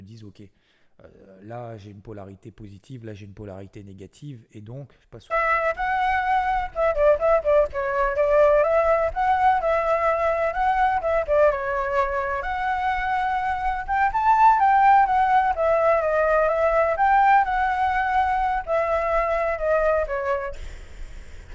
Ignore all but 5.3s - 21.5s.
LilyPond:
\new Staff \with { instrumentName = "flute" } { \time 4/4 \tempo 4 = 126 e''4 fis''2 e''8 d''8 | e''8 d''8 cis''4 d''4 e''4 | fis''4 e''2 fis''4 | e''8 d''8 cis''2 fis''4~ |
fis''2 g''8 a''4 g''8~ | g''8 fis''4 e''4 dis''4 e''8~ | e''8 g''4 fis''2~ fis''8 | e''2 dis''4 cis''4 | }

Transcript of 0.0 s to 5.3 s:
dire ok, euh, là j'ai une polarité positive, là j'ai une polarité négative, et donc je passe